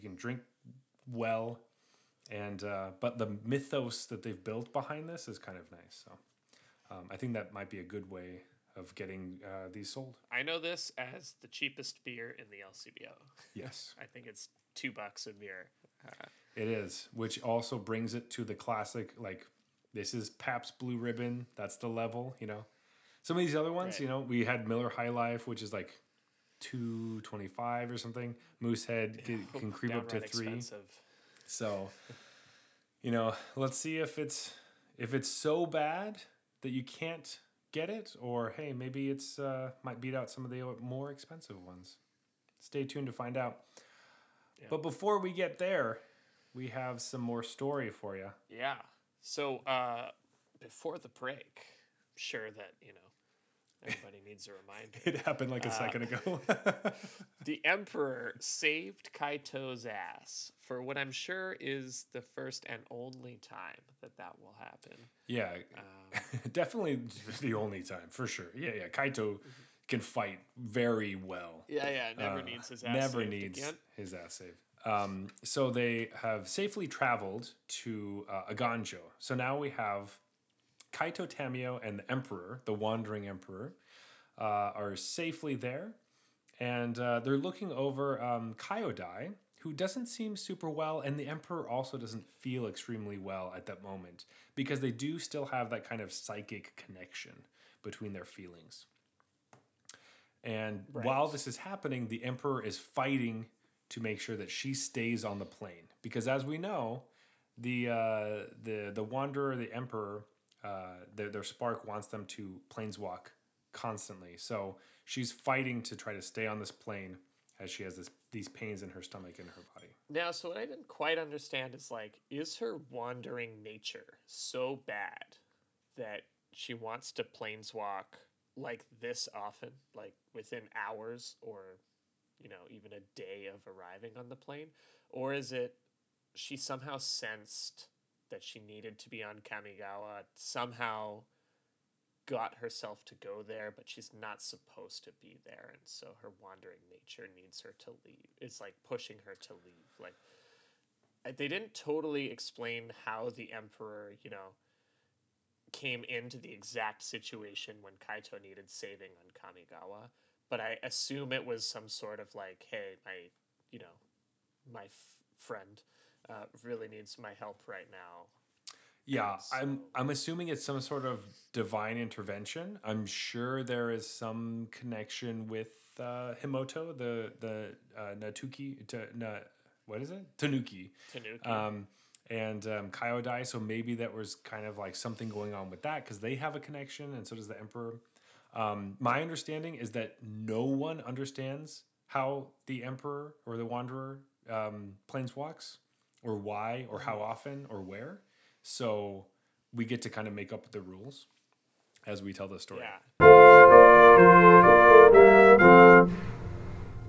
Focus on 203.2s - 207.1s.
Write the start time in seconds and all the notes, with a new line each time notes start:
203.20 A3 F4 C5 F5
203.69 A#3 D5
203.92 A#4
204.16 F3 C5
204.39 A4
204.62 A#3 A#4 D5
204.89 A3
205.11 G3 A#3 E5
205.58 F3 C4 A4 F5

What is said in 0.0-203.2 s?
can drink well, and uh, but the mythos that they've built behind this is kind of nice. So um, I think that might be a good way of getting uh, these sold. I know this as the cheapest beer in the LCBO. Yes, I think it's two bucks a beer. Uh, it is, which also brings it to the classic like this is Pabst Blue Ribbon. That's the level, you know. Some of these other ones, Right. you know, we had Miller High Life, which is like two twenty five or something. Moosehead can, can creep up to three. expensive. So, you know, let's see if it's if it's so bad that you can't get it, or hey, maybe it's uh, might beat out some of the more expensive ones. Stay tuned to find out. Yeah. But before we get there, we have some more story for you. Yeah. So uh, before the break, I'm sure that you know everybody needs a reminder. It happened like a Uh, second ago. the Emperor saved Kaito's ass for what I'm sure is the first and only time that that will happen. yeah, definitely the only time for sure. Yeah, yeah. Kaito can fight very well. Yeah, yeah. Never Uh, needs his ass. never needs again. his ass saved. Um, so they have safely traveled to uh, Eiganjo. So now we have Kaito Tamiyo and the Emperor, the Wandering Emperor, uh, are safely there, and uh, they're looking over um, Kyodai, who doesn't seem super well, and the Emperor also doesn't feel extremely well at that moment because they do still have that kind of psychic connection between their feelings. And while this is happening, the Emperor is fighting to make sure that she stays on the plane because, as we know, the uh, the the Wanderer, the Emperor, uh, their their spark wants them to planeswalk constantly. So she's fighting to try to stay on this plane as she has this these pains in her stomach and her body. Now, so what I didn't quite understand is like, is her wandering nature so bad that she wants to planeswalk like this often, like within hours or, you know, even a day of arriving on the plane? Or is it she somehow sensed that she needed to be on Kamigawa, somehow got herself to go there, but she's not supposed to be there, and so her wandering nature needs her to leave. It's like pushing her to leave. Like they didn't totally explain how the emperor, you know, came into the exact situation when Kaito needed saving on Kamigawa, but I assume it was some sort of like, hey, my, you know, my f- friend uh, really needs my help right now. Yeah, so- I'm I'm assuming it's some sort of divine intervention. I'm sure there is some connection with uh, Himoto, the the uh, Natuki, ta, na, what is it? Tanuki. Tanuki. Um, and um, Kyodai, so maybe that was kind of like something going on with that because they have a connection, and so does the Emperor. Um, my understanding is that no one understands how the Emperor or the Wanderer um, planeswalks, or why, or how often, or where. So we get to kind of make up the rules as we tell the story. Yeah,